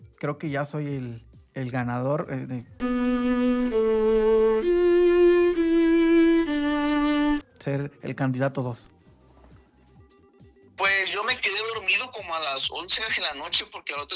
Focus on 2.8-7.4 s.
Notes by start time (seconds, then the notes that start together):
2.80 B3
3.71 A3
4.62 F4
5.55 E4
6.46 D4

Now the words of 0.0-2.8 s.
Creo que ya soy el, el ganador eh, de